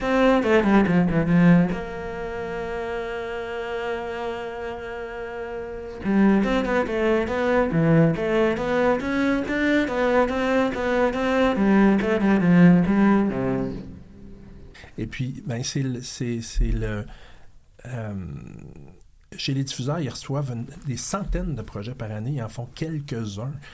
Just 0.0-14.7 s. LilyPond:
\new Staff \with { instrumentName = "cello" } { \time 4/4 \tempo 4 = 140 c'4 a8 g8 f8 e8 f4 | ais1~ | ais1~ | ais2 g4 c'8 b8 |
a4 b4 e4 a4 | b4 cis'4 d'4 b4 | c'4 b4 c'4 g4 | a8 g8 f4 g4 c4 | }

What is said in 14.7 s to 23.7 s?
Et puis, ben, c'est le. C'est, c'est le euh, chez les diffuseurs, ils reçoivent des centaines de projets par année. Ils en font quelques-uns.